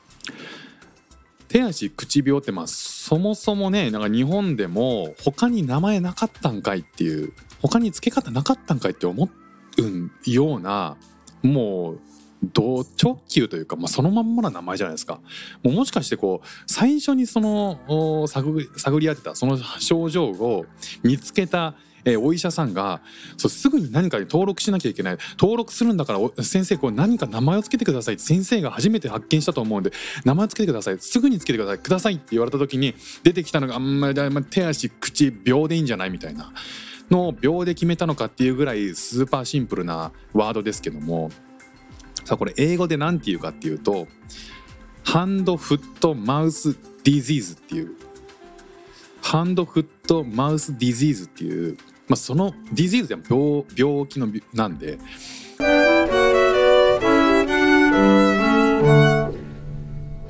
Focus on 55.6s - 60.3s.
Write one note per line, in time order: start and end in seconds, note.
55.60 56.08 B3
55.60 55.84 D4
55.60 56.06 D5
55.60 56.06 G5
55.84 56.07 E4
56.06 56.52 A#3
56.06 56.99 F#4
56.06 56.51 C#5
56.12 56.33 F#5
56.33 56.53 E5
56.52 56.98 B3
56.52 56.99 B4
56.52 56.99 D5
56.99 57.46 C#4
56.99 57.45 E4
56.99 57.22 A4
56.99 57.46 E5
57.24 57.45 G4
57.45 58.36 D4
57.45 57.92 D4
57.45 57.91 F#4
57.45 57.91 F#5
57.91 58.38 G3
57.91 58.37 B4
57.91 58.83 E5
58.36 58.80 A3
58.36 58.82 C#4
58.36 59.29 A4
58.80 59.26 D3
58.80 59.29 A3
58.80 59.29 F#5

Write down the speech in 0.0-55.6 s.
手足口病ってまあそもそもねなんか日本でも他に名前なかったんかいっていう他に付け方なかったんかいって思うようなもう同直球というか、まあ、そのまんまな名前じゃないですかもうもしかしてこう最初にその探り当てたその症状を見つけたえーお医者さんがそうすぐに何かに登録しなきゃいけない。登録するんだから先生こう何か名前をつけてください先生が初めて発見したと思うんで名前つけてください。すぐにつけてください。くださいって言われた時に出てきたのがあんまり手足口秒でいいんじゃないみたいな。のを秒で決めたのかっていうぐらいスーパーシンプルなワードですけども。さあこれ英語で何て言うかっていうと hand foot mouth disease っていう。hand foot mouth disease っていう まあ、その disease でも病病気のなんで、